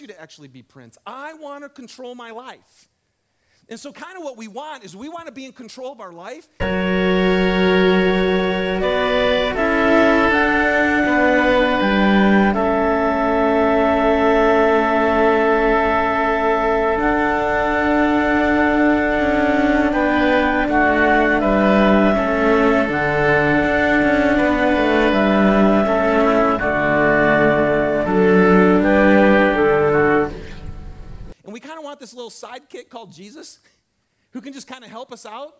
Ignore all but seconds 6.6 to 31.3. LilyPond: <<
  \new Staff \with { instrumentName = "clarinet" } { \time 4/4 \tempo 4 = 81 cis''2. d''4 | e''4 fis''2 g''4 | e''1~ | e''2 fis''2~ |
fis''2 g''4 fis''4 | e''2 fis''2~ | fis''4 e''2 d''4~ | d''4 a'4 b'4 a'4 | }
  \new Staff \with { instrumentName = "oboe" } { \time 4/4 ais'2. b'4 | a'2 b'2 | a'1~ | a'1~ |
a'2 b'4 fis'4 | b'4 a'2. | b'2 a'8 e'8 fis'4~ | fis'4 a'4 g'4. fis'8 | }
  \new Staff \with { instrumentName = "cello" } { \time 4/4 fis'1 | e'4 d'2. | cis'1~ | cis'2 d'2~ |
d'1~ | d'4 cis'4 d'2~ | d'2 cis'4 a4~ | a4 d'2. | }
  \new Staff \with { instrumentName = "cello" } { \time 4/4 fis2. b4 | cis'4 d'4 b4 g4 | a1~ | a2 d'2~ |
d'4 cis'4 b4 a4 | g4 a4 d4 d'8 cis'8 | b8 a8 g4 a4 d4~ | d4 fis4 g4 d4 | }
>>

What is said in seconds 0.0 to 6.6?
you to actually be prince. I want to control my life. And so, kind of what we want is we want to be in control of our life,